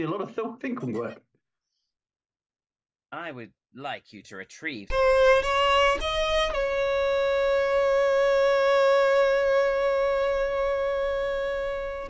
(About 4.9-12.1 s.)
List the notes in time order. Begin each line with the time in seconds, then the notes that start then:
4.90 C5
5.42 C#5
6.00 D#5
6.53 C#5